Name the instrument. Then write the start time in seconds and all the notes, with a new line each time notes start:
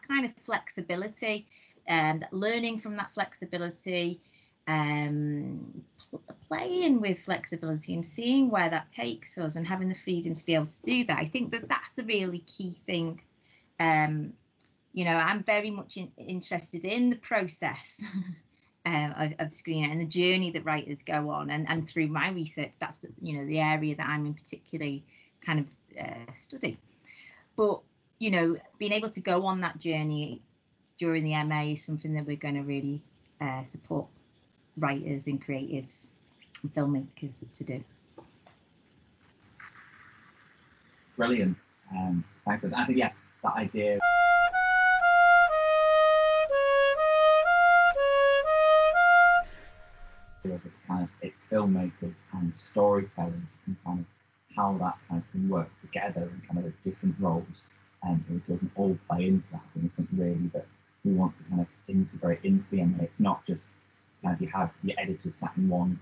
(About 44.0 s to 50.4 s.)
clarinet
44.00 F5
44.51 F#5
45.00 F5
45.48 D#5
46.49 C#5
46.96 D#5
47.44 F5
47.94 C#5
48.44 D#5
48.93 F5